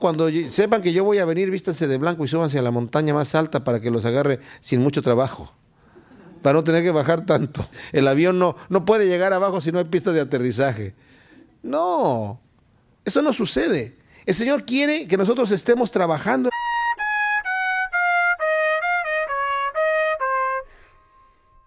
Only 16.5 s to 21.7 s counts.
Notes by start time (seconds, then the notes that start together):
16.50 A#5
16.97 G#5
17.44 F#5
17.92 F5
18.39 D#5
18.81 F5
19.04 D#5
19.27 C#5
19.74 D#5
20.19 C5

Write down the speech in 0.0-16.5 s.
cuando sepan que yo voy a venir, vístanse de blanco y súbanse a la montaña más alta para que los agarre sin mucho trabajo para no tener que bajar tanto. El avión no, no puede llegar abajo si no hay pista de aterrizaje. No, eso no sucede. El Señor quiere que nosotros estemos trabajando